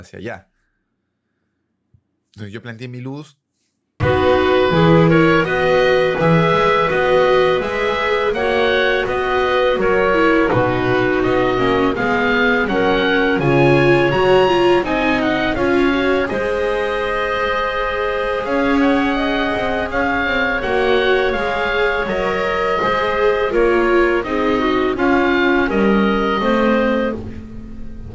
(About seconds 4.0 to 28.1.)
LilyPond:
<<
  \new Staff \with { instrumentName = "oboe" } { \time 4/4 \tempo 4 = 83 b'4. cis''8 dis''4 e''4 | dis''4 e''4 fis''4 dis''4 | cis''4 b'4 dis''4 f''4 | fis''4 gis''4 ais''4 gis''8 fis''8 |
f''4 dis''2. | f''8 fis''4. f''4 fis''4 | f''4 dis''2 cis''4 | dis''4 f''4 dis''2 | }
  \new Staff \with { instrumentName = "clarinet" } { \time 4/4 fis'4 gis'8 ais'8 b'2~ | b'2 cis''4 b'4 | ais'4 fis'2 gis'4 | ais'4 cis''2 dis''4 |
cis''4 c''2. | cis''4 dis''4 cis''2~ | cis''2 c''4 ais'4 | gis'8 fis'8 f'4 ais'4 c''4 | }
  \new Staff \with { instrumentName = "viola" } { \time 4/4 dis'4 e'4 fis'4 gis'4 | fis'4 gis'4 fis'2~ | fis'8 e'8 dis'4. cis'8 b4 | cis'4 f'4 fis'8 f'8 dis'4 |
f'8 fis'8 gis'2.~ | gis'2. fis'4 | gis'4 ais'4 gis'4 f'4 | dis'4 cis'2 c'4 | }
  \new Staff \with { instrumentName = "double bass" } { \time 4/4 b4 e4 b4 e8 gis8 | b4 gis4 ais4 b4 | fis4 b,4 b8 ais8 gis4 | fis4 cis4 fis4 c'4 |
cis'4 gis2. | cis'4. c'8 cis'8 c'8 ais4 | gis4 fis4 gis4 ais4 | c'4 cis'4 g4 a4 | }
>>